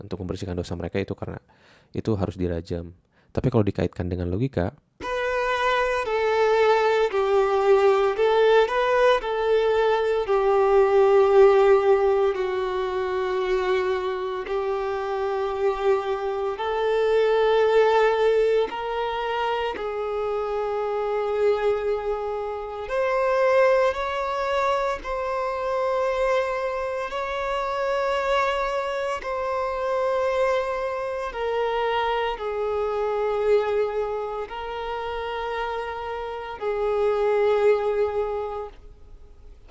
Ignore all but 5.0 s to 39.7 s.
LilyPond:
\new Staff \with { instrumentName = "violin" } { \time 4/4 \tempo 4 = 57 b'4 a'4 g'4 a'8 b'8 | a'4 g'2 fis'4~ | fis'4 g'2 a'4~ | a'4 ais'4 gis'2~ |
gis'4 c''4 cis''4 c''4~ | c''4 cis''2 c''4~ | c''4 ais'4 gis'2 | ais'2 gis'2 | }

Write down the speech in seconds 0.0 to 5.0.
Untuk membersihkan dosa mereka itu karena itu harus dirajam. Tapi kalau dikaitkan dengan logika